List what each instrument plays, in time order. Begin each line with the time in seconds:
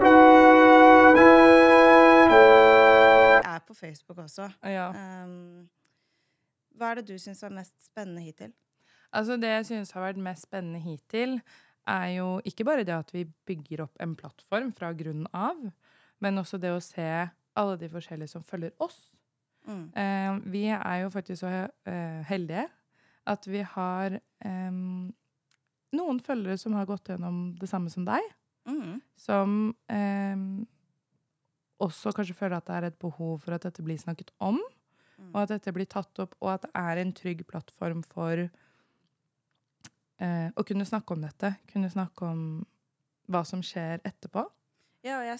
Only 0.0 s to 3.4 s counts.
0.00 tuba D#4, trombone F#4, horn B4, trumpet F#5
1.15 trombone E4, tuba E4, trumpet G#5
2.29 tuba A3, horn C#5, trumpet G5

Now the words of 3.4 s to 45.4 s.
er på Facebook også. Ja. Um, hva er det du syns er mest spennende hittil? Altså Det jeg synes har vært mest spennende hittil, er jo ikke bare det at vi bygger opp en plattform fra grunnen av, men også det å se alle de forskjellige som følger oss. Mm. Vi er jo faktisk så eh, heldige at vi har noen følgere som har gått gjennom det samme som deg, Mm. som eh, også kanskje føler at det er et behov for at dette blir snakket om, Mm. og at dette blir tatt opp, og at det er en trygg plattform for eh, å kunne snakke om dette. Kunne snakke om hva som skjer etterpå. Ja, og jeg